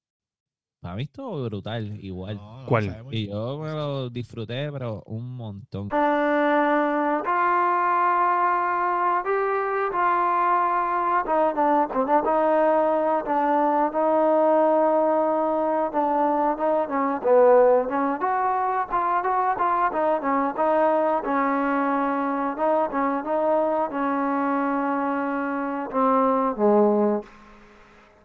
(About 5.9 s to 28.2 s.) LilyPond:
\new Staff \with { instrumentName = "trombone" } { \time 4/4 \tempo 4 = 90 d'2 f'2~ | f'4 g'4 f'2 | dis'8 d'8 c'16 d'16 dis'4. d'4 | dis'2. d'4 |
dis'8 cis'8 b4 cis'8 fis'4 f'8 | fis'8 f'8 dis'8 cis'8 dis'4 cis'4~ | cis'4 dis'8 cis'8 dis'4 cis'4~ | cis'2 c'4 gis4 | }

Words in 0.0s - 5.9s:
para mí estuvo brutal igual. No, no, ¿Cuál? Y yo me lo disfruté, pero un montón.